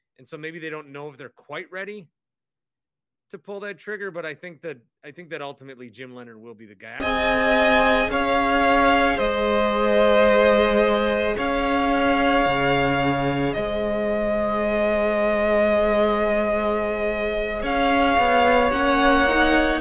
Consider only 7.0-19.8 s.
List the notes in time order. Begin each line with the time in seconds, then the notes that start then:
7.00 C4 G#4 D#5 G#5
8.08 C#4 C#5 F5
9.16 G#3 C5 D#5
11.37 C#4 C#5 F5
12.45 C#3
13.53 G#3 C5 D#5
17.62 C#4 C#5 F5
18.17 B3
18.71 A#3 C#4 F#5
19.28 D#4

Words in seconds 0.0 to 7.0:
And so maybe they don't know if they're quite ready to pull that trigger. But I think that I think that ultimately Jim Leonard will be the guy.